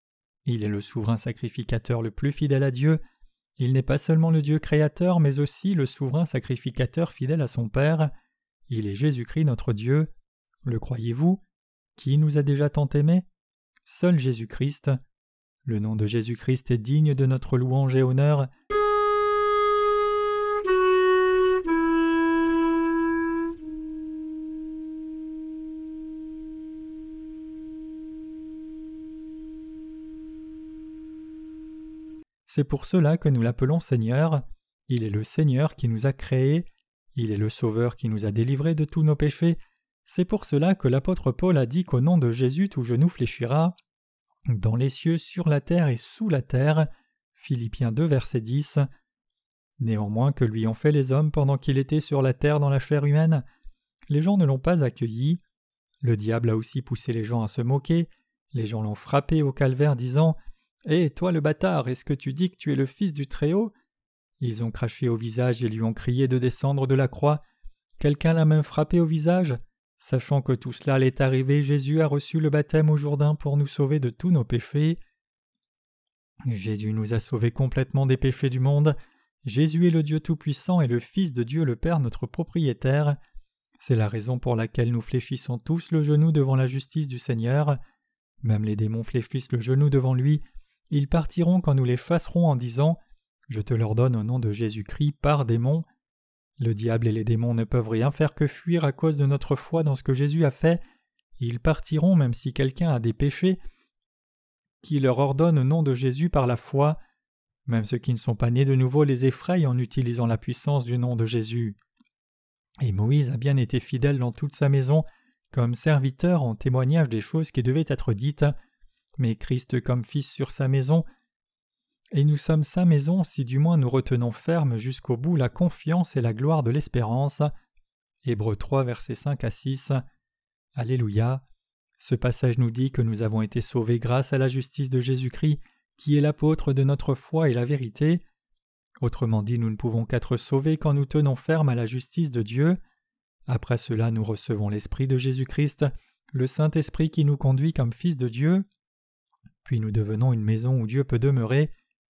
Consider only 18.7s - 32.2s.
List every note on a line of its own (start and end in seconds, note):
18.70 20.64 G#4
20.64 21.61 F#4
21.64 23.54 E4
23.54 32.23 D#4